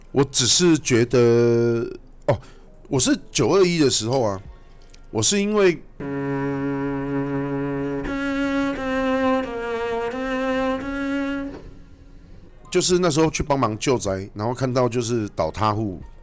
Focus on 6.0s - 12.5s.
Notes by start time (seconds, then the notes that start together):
6.00 C#3
8.07 C#4
8.76 C4
9.43 A#3
10.12 C4
10.81 C#4